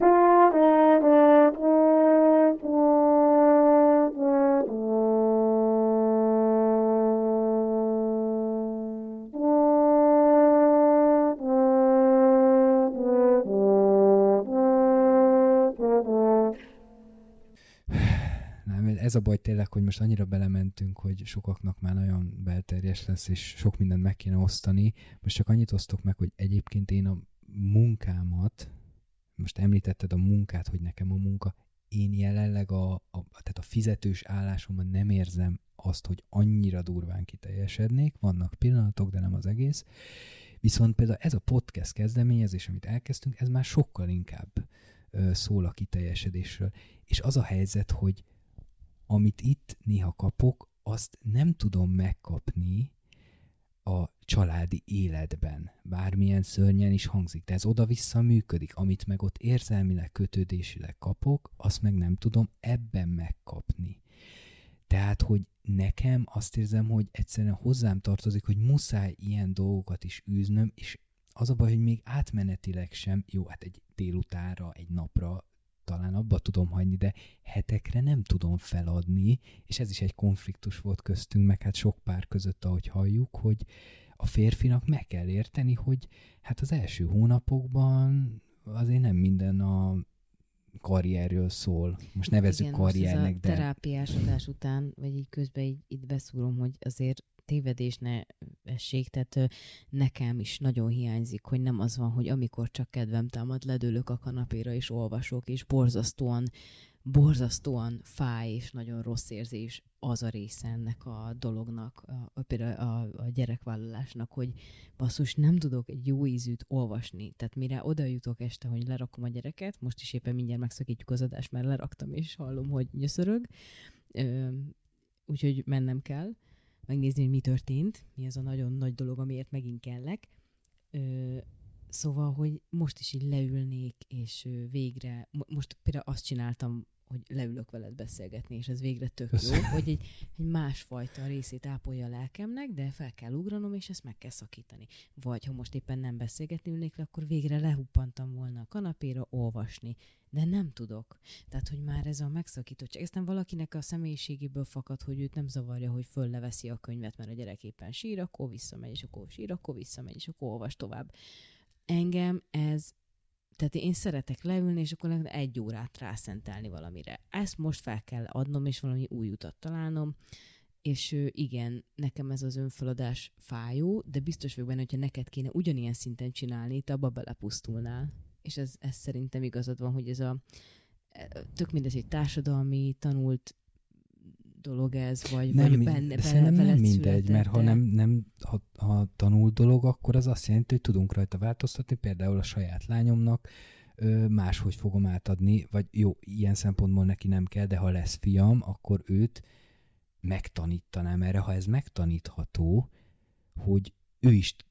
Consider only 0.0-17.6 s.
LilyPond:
\new Staff \with { instrumentName = "horn" } { \time 4/4 \tempo 4 = 116 f'4 dis'4 d'4 dis'4~ | dis'4 d'2. | cis'4 a2.~ | a1~ |
a2 d'2~ | d'2 c'2~ | c'4 b4 g2 | c'2~ c'8 ais8 a4 | }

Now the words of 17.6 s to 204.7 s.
nem, ez a baj tényleg, hogy most annyira belementünk, hogy sokaknak már nagyon belterjes lesz, és sok mindent meg kéne osztani. Most csak annyit osztok meg, hogy egyébként én a munkámat, most említetted a munkát, hogy nekem a munka, én jelenleg a, a, tehát a fizetős állásomban nem érzem azt, hogy annyira durván kiteljesednék, vannak pillanatok, de nem az egész. Viszont például ez a podcast kezdeményezés, amit elkezdtünk, ez már sokkal inkább szól a kiteljesedésről. És az a helyzet, hogy amit itt néha kapok, azt nem tudom megkapni a családi életben. Bármilyen szörnyen is hangzik, de ez oda-vissza működik. Amit meg ott érzelmileg, kötődésileg kapok, azt meg nem tudom ebben megkapni. Tehát, hogy nekem azt érzem, hogy egyszerűen hozzám tartozik, hogy muszáj ilyen dolgokat is űznöm, és az a baj, hogy még átmenetileg sem, jó, hát egy délutára, egy napra talán abba tudom hagyni, de hetekre nem tudom feladni, és ez is egy konfliktus volt köztünk, meg hát sok pár között, ahogy halljuk, hogy a férfinak meg kell érteni, hogy hát az első hónapokban azért nem minden a karrierről szól. Most nevezzük Igen, karriernek, most ez a de... terápiás adás után, vagy így közben így, itt beszúrom, hogy azért tévedés ne essék, tehát nekem is nagyon hiányzik, hogy nem az van, hogy amikor csak kedvem támad, ledőlök a kanapéra és olvasok, és borzasztóan, borzasztóan fáj és nagyon rossz érzés az a része ennek a dolognak, a, például a, a gyerekvállalásnak, hogy basszus, nem tudok egy jó ízűt olvasni. Tehát mire oda jutok este, hogy lerakom a gyereket, most is éppen mindjárt megszakítjuk az adást, mert leraktam, és hallom, hogy nyöszörög, úgyhogy mennem kell megnézni, hogy mi történt, mi az a nagyon nagy dolog, amiért megint kellek. Ö, szóval, hogy most is így leülnék, és végre, mo- most például azt csináltam, hogy leülök veled beszélgetni, és ez végre tök jó, hogy egy, egy másfajta részét ápolja a lelkemnek, de fel kell ugranom, és ezt meg kell szakítani. Vagy ha most éppen nem beszélgetni ülnék le, akkor végre lehuppantam volna a kanapéra olvasni, de nem tudok. Tehát, hogy már ez a megszakítottság, nem valakinek a személyiségéből fakad, hogy őt nem zavarja, hogy fölleveszi a könyvet, mert a gyerek éppen sír, akkor visszamegy, és akkor sír, akkor visszamegy, és akkor olvas tovább. Engem ez tehát én szeretek leülni, és akkor egy órát rászentelni valamire. Ezt most fel kell adnom, és valami új utat találnom, és igen, nekem ez az önfeladás fájó, de biztos vagyok benne, hogyha neked kéne ugyanilyen szinten csinálni, te abba belepusztulnál. És ez, ez szerintem igazad van, hogy ez a tök mindegy, egy társadalmi, tanult dolog ez, vagy, nem, vagy benne, szerintem nem mindegy, született, mert ha nem, nem ha, ha tanult dolog, akkor az azt jelenti, hogy tudunk rajta változtatni, például a saját lányomnak ö, máshogy fogom átadni, vagy jó, ilyen szempontból neki nem kell, de ha lesz fiam, akkor őt megtanítanám erre, ha ez megtanítható, hogy ő is